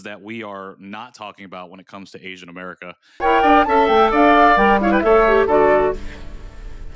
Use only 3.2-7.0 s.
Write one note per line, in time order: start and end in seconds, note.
3.20 3.43 E4
3.20 3.66 A#4
3.20 3.41 C#5
3.20 3.64 G5
3.41 3.66 D4
3.41 3.64 D5
3.64 3.88 C#4
3.64 4.56 A4
3.64 4.11 E5
3.64 3.86 A5
3.87 4.11 A3
3.87 4.10 G5
4.11 4.56 D4
4.11 4.79 D5
4.11 4.57 F5
4.56 5.01 G3
4.56 4.79 A#4
4.56 4.80 G5
4.80 5.03 E4
4.80 4.91 C#5
4.80 4.91 F5
4.91 5.02 B4
4.91 4.99 G5
4.99 5.46 A3
4.99 5.25 A4
4.99 5.47 C#5
4.99 5.45 E5
5.27 5.48 G4
5.46 5.92 D3
5.46 5.93 F#4
5.46 5.92 A4
5.46 5.95 D5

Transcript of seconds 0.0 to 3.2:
that we are not talking about when it comes to Asian America.